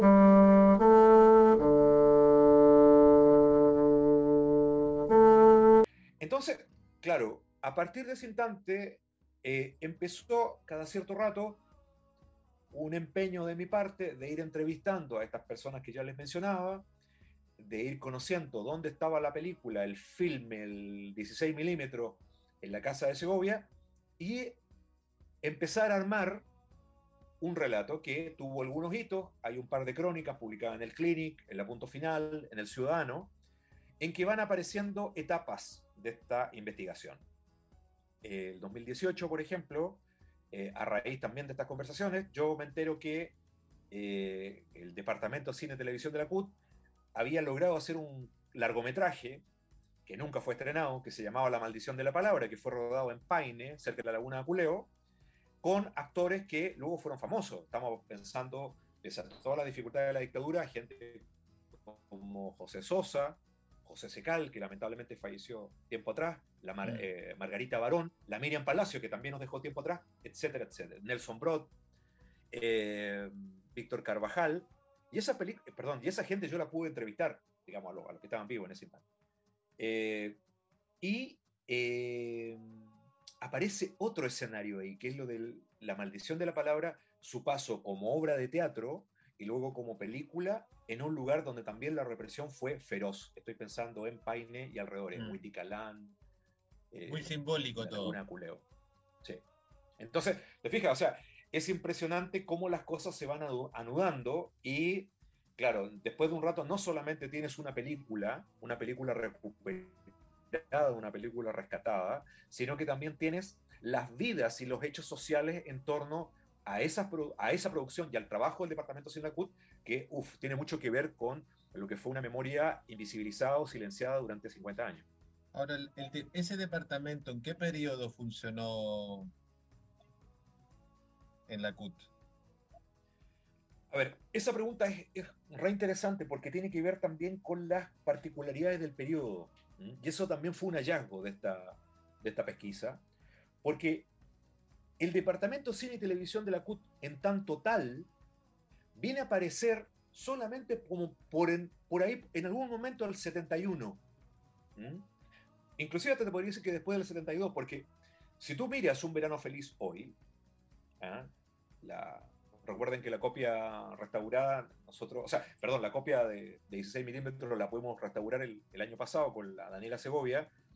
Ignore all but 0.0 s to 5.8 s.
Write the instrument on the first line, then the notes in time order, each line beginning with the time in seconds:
bassoon
0.00 G3
0.78 A3
1.58 D3
5.08 A3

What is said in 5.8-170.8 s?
Entonces, claro, a partir de ese instante eh, empezó cada cierto rato un empeño de mi parte de ir entrevistando a estas personas que ya les mencionaba, de ir conociendo dónde estaba la película, el filme, el 16 milímetros en la casa de Segovia, y empezar a armar un relato que tuvo algunos hitos. Hay un par de crónicas publicadas en el Clinic, en la Punto Final, en el Ciudadano, en que van apareciendo etapas de esta investigación. El 2018, por ejemplo, eh, a raíz también de estas conversaciones, yo me entero que eh, el Departamento de Cine y Televisión de la CUT había logrado hacer un largometraje que nunca fue estrenado, que se llamaba La maldición de la palabra, que fue rodado en Paine, cerca de la laguna de Apuleo, con actores que luego fueron famosos. Estamos pensando, pese a todas las dificultades de la dictadura, gente como José Sosa, José Secal, que lamentablemente falleció tiempo atrás, la mm. eh, Margarita Barón, la Miriam Palacio, que también nos dejó tiempo atrás, etcétera, etcétera. Nelson Brod, eh, Víctor Carvajal, y esa, perdón, y esa gente yo la pude entrevistar, digamos, a los, que estaban vivos en ese instante. Eh, y aparece otro escenario ahí, que es lo de la maldición de la palabra, su paso como obra de teatro y luego como película en un lugar donde también la represión fue feroz. Estoy pensando en Paine y alrededor, en Huiticalán. Eh, Muy simbólico todo. Culeo. Sí. Entonces, te fijas, o sea, es impresionante cómo las cosas se van anudando y, claro, después de un rato no solamente tienes una película, una película recuperada, una película rescatada, sino que también tienes las vidas y los hechos sociales en torno a esa, producción y al trabajo del Departamento Sinacut, que uf, tiene mucho que ver con lo que fue una memoria invisibilizada o silenciada durante 50 años. Ahora, ese departamento, ¿en qué periodo funcionó en la CUT? A ver, esa pregunta es, es re interesante porque tiene que ver también con las particularidades del periodo. Y eso también fue un hallazgo de esta, de esta pesquisa, porque el Departamento de Cine y Televisión de la CUT, en tanto tal, viene a aparecer solamente como por, por ahí, en algún momento del 71. ¿Mm? Inclusive te podría decir que después del 72, porque si tú miras Un Verano Feliz hoy, ¿ah? Recuerden que la copia restaurada, nosotros, o sea, perdón, la copia de, 16 milímetros la pudimos restaurar el, año pasado con la Daniela Segovia,